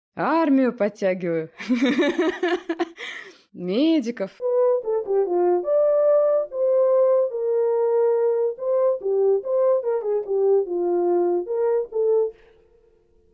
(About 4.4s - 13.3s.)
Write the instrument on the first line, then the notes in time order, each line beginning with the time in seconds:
horn
4.40 B4
4.83 A4
5.05 G4
5.25 F4
5.63 D5
6.51 C5
7.30 A#4
8.58 C5
9.01 G4
9.43 C5
9.83 A#4
10.01 G#4
10.25 G4
10.65 F4
11.46 A#4
11.91 A4